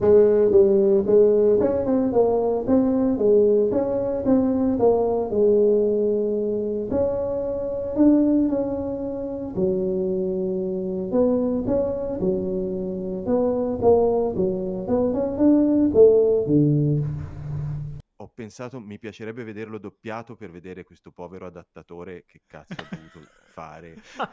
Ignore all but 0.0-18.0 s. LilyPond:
\new Staff \with { instrumentName = "tuba" } { \time 4/4 \tempo 4 = 113 gis4 g4 gis4 cis'8 c'8 | ais4 c'4 gis4 cis'4 | c'4 ais4 gis2~ | gis4 cis'2 d'4 |
cis'2 fis2~ | fis4 b4 cis'4 fis4~ | fis4 b4 ais4 fis4 | b8 cis'8 d'4 a4 d4 | }